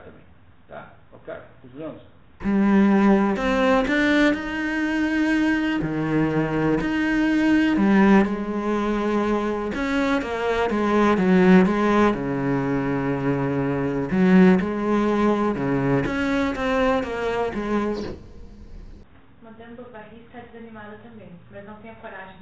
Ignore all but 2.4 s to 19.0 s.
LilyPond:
\new Staff \with { instrumentName = "cello" } { \time 4/4 \tempo 4 = 123 g2 c'4 d'4 | dis'2. dis4~ | dis4 dis'2 g4 | gis2. cis'4 |
ais4 gis4 fis4 gis4 | cis1 | fis4 gis2 cis4 | cis'4 c'4 ais4 gis4 | }